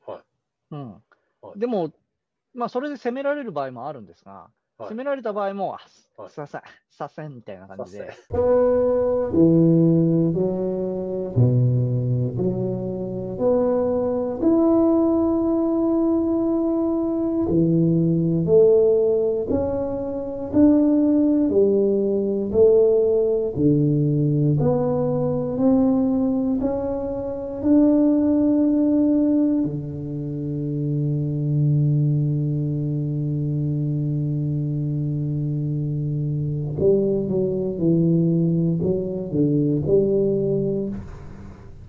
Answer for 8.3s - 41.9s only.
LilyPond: \new Staff \with { instrumentName = "tuba" } { \time 4/4 \tempo 4 = 59 b4 e4 fis4 b,4 | fis4 b4 e'2~ | e'4 e4 a4 cis'4 | d'4 g4 a4 d4 |
b4 c'4 cis'4 d'4~ | d'4 d2.~ | d1 | g8 fis8 e4 fis8 d8 g4 | }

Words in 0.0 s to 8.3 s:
はい。うん。はいでも、まあ、それで責められる場合もあるんですが、はい責められた場合も、あ、すはいすいません、させんみたいな感じで、